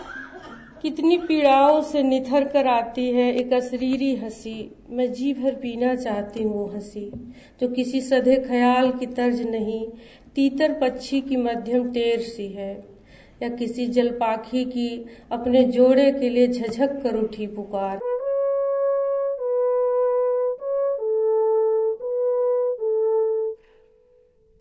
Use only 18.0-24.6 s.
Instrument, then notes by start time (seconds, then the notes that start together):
horn
18.00 B4
18.19 C#5
19.38 B4
20.58 C#5
20.98 A4
22.00 B4
22.78 A4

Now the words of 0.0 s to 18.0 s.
कितनी पीड़ाओं से निथर कर आती है एक अशरीरी हँसी। मैं जी भर पीना चाहती हूँ हँसी। जो किसी सधे ख्याल की तर्ज नहीं तीतर पक्षी की मध्यम टेर सी है, या किसी जलपाखी की अपने जोड़े के लिए झझक कर उठी पुकार